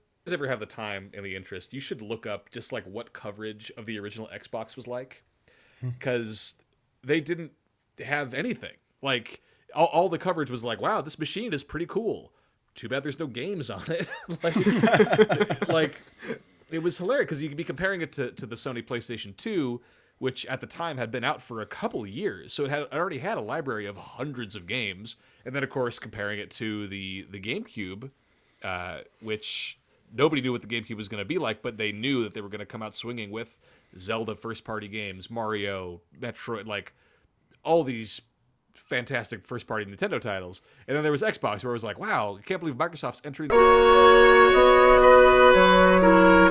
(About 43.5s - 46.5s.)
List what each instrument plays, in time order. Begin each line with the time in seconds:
43.50 bassoon A#3, clarinet F#4, oboe C#5, flute C#5
44.52 bassoon B3, flute D#5
45.01 oboe B4
45.52 bassoon F#3, flute C#5
46.00 clarinet E4, oboe A#4